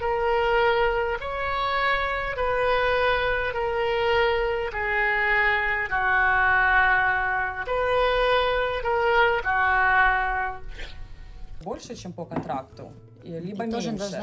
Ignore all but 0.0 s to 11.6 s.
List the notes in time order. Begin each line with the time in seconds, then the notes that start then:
0.00 A#4
1.20 C#5
2.36 B4
3.53 A#4
4.72 G#4
5.89 F#4
7.66 B4
8.83 A#4
9.43 F#4